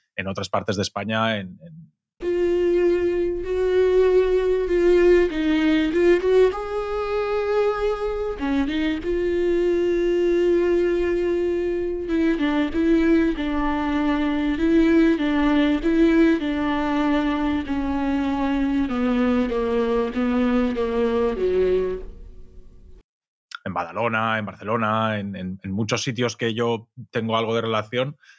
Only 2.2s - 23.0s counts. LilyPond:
\new Staff \with { instrumentName = "viola" } { \time 4/4 \tempo 4 = 97 f'2 fis'2 | f'4 dis'4 f'8 fis'8 gis'4~ | gis'2 cis'8 dis'8 f'4~ | f'1 |
e'8 d'8 e'4 d'2 | e'4 d'4 e'4 d'4~ | d'4 cis'2 b4 | ais4 b4 ais4 fis4 | }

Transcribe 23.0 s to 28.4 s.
en, Badalona, en Barcelona, en, muchos sitios que yo tengo algo de relación,